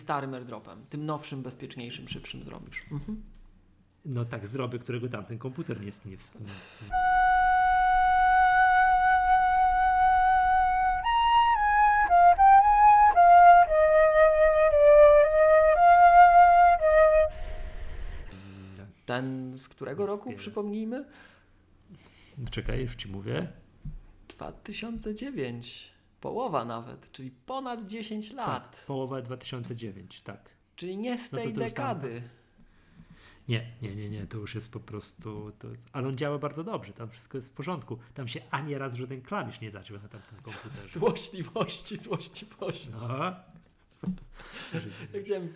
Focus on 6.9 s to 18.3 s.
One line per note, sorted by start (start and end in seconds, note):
6.90 11.03 F#5
11.03 11.55 A#5
11.55 12.07 G#5
12.08 12.34 F5
12.37 12.60 G5
12.60 13.12 G#5
13.14 13.66 F5
13.66 14.71 D#5
14.71 15.23 D5
15.23 15.75 D#5
15.75 16.78 F5
16.78 17.31 D#5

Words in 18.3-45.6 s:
Ten z którego roku, wspiera. przypomnijmy? Czekaj, już ci mówię. 2009. Połowa nawet, czyli ponad 10 lat. Tak, połowa 2009, tak. Czyli nie z No to tej to dekady. Nie, nie, nie, nie, to już jest po prostu. Jest, ale on działa bardzo dobrze, tam wszystko jest w porządku. Tam się ani raz żaden klawisz nie zaciął na tamtym komputerze. Złośliwości, złośliwości. No. Ja chciałem